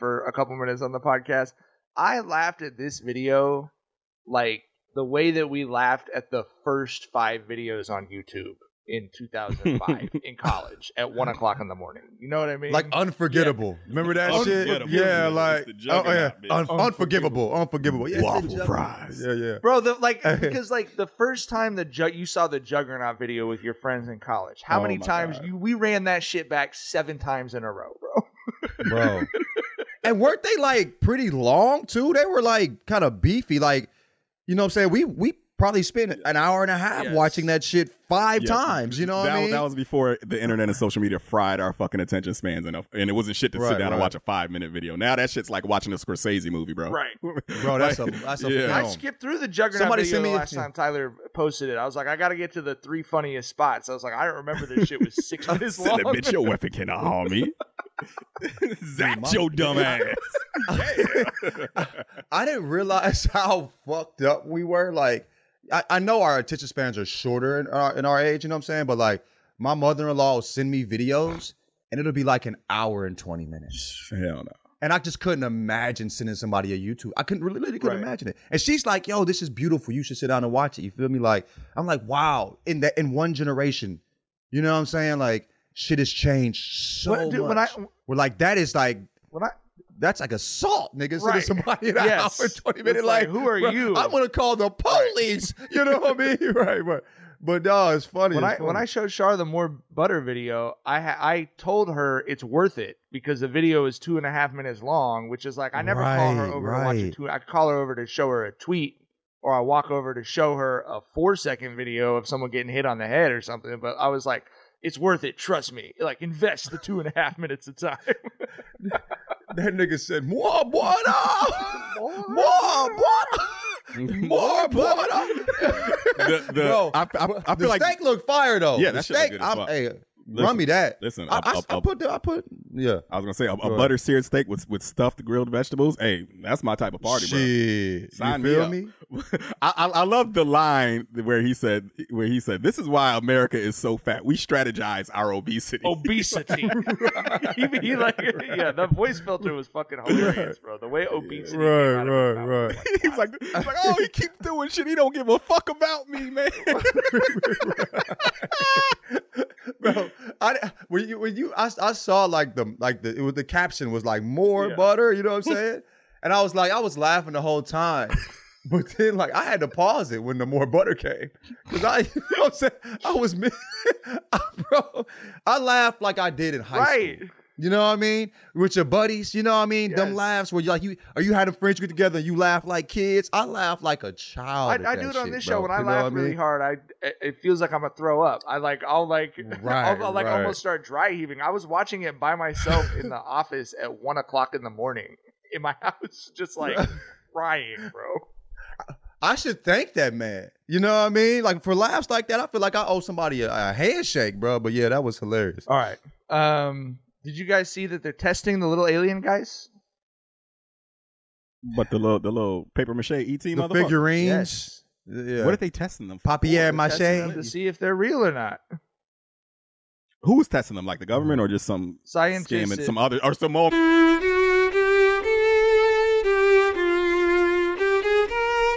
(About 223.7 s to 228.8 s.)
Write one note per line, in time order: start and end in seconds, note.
223.70 224.20 E4
224.20 224.71 F#4
224.71 225.22 G4
225.23 226.23 A4
226.23 226.74 G4
226.74 227.76 F4
227.78 228.02 G4
228.02 228.28 G#4
228.29 228.76 A#4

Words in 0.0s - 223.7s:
for a couple minutes on the podcast. I laughed at this video like the way that we laughed at the first five videos on YouTube in 2005 in college at one o'clock in the morning. You know what I mean? Like unforgettable. Remember that shit? Unforgettable. Yeah, It's like oh, oh yeah. Un- unforgivable, unforgivable. Yeah, Waffle fries. Yeah, yeah. Bro, the, like because like the first time the ju- you saw the Juggernaut video with your friends in college, how Oh many times God. you we ran that shit back seven times in a row, bro? bro. and weren't they like pretty long too? They were like kind of beefy. Like, you know what I'm saying? We we probably spent an hour and a half Yes. watching that shit five Yes. times. You know what that, I mean? That was before the internet and social media fried our fucking attention spans enough. And it wasn't shit to Right, sit down and watch a five minute video. Now that shit's like watching a Scorsese movie, bro. Right. Bro, that's a that's a Yeah. I skipped through the Juggernaut Somebody video me the a- last time Tyler posted it. I was like, I got to get to the three funniest spots. I was like, I don't remember this shit was six minutes Said long. that bitch, your weapon cannot harm me. Zap your dumb ass. I didn't realize how fucked up we were. Like, I, I know our attention spans are shorter in our, in our age, you know what I'm saying? But like, my mother in law will send me videos and it'll be like an hour and 20 minutes. Hell no. And I just couldn't imagine sending somebody a YouTube. I couldn't really, really couldn't Right. imagine it. And she's like, yo, this is beautiful. You should sit down and watch it. You feel me? Like, I'm like, wow, in that, in one generation, you know what I'm saying? Like, shit has changed so dude, much. when I- We're like, that is like, When I That's like assault, nigga. Right. Somebody in Yes. house for 20 minutes. Like, Like, who are bro, you? I'm gonna call the police. You know what I mean? Right, but but no, it's funny. when it's I funny. when I showed Char the more butter video, I ha- I told her it's worth it because the video is two and a half minutes long, which is like I never call her Right, over to watch a right. I call her over to show her a tweet, or I walk over to show her a four second video of someone getting hit on the head or something. But I was like, it's worth it. Trust me. Like invest the two and a half minutes of time. that nigga said, "More butter, more butter, more butter." The, the, Bro, I, I, I the like steak look fire though. Yeah, the that shit look steak. good as I'm, fuck. hey, Listen, run me that. listen, I put the, I put yeah. I was gonna say a, a ahead. butter seared steak with with stuffed grilled vegetables. Hey, that's my type of party, Shit, bro. Sign you feel up. me? I, I I love the line where he said where he said this is why America is so fat. We strategize our obesity. obesity. he, he like yeah, the voice filter was fucking hilarious, bro. The way obesity. came Right, out right, mouth. right. he's like he's like oh he keeps doing shit. He don't give a fuck about me, man. bro. I when you when you I, I saw like the like the it was the caption was like more Yeah. butter. You know what I'm saying? and I was like I was laughing the whole time. But then, like, I had to pause it when the more butter came, because I, you know, what I'm saying, I was, mi- bro, I laughed like I did in high Right. school. You know what I mean? With your buddies, you know what I mean? Them laughs where you like you are you had a friends get together and you laugh like kids. I laugh like a child. I, I do it on shit, this bro. show when I You laugh really mean? hard. I it- it feels like I'm gonna throw up. I like I'll like Right, I'll, I'll, like right. almost start dry heaving. I was watching it by myself in the office at one o'clock in the morning in my house, just like crying, bro. I should thank that man. You know what I mean? Like for laughs like that, I feel like I owe somebody a, a handshake, bro. But yeah, that was hilarious. All right. Um, did you guys see that they're testing the little alien guys? but the little the little paper mache ET The motherfucker. figurines. Yeah. What are they testing them? For? Papier They're testing them mache? to see if they're real or not. Who was testing them? Like the government or just some Scientists scam and and- some other or some more